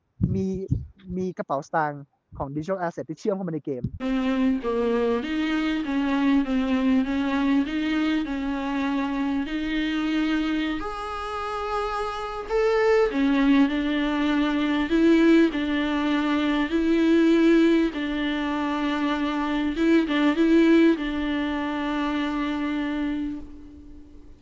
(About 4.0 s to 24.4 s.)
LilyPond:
\new Staff \with { instrumentName = "viola" } { \time 4/4 \tempo 4 = 99 c'4 ais4 dis'4 cis'4 | c'4 cis'4 dis'4 cis'4~ | cis'4 dis'2~ dis'16 gis'8.~ | gis'2 a'4 cis'4 |
d'2 e'4 d'4~ | d'4 e'2 d'4~ | d'2 e'8 d'8 e'4 | d'1 | }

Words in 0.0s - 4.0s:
มีมีกระเป๋าสตางค์ ของ digital asset ที่เชื่อมเข้ามาในเกม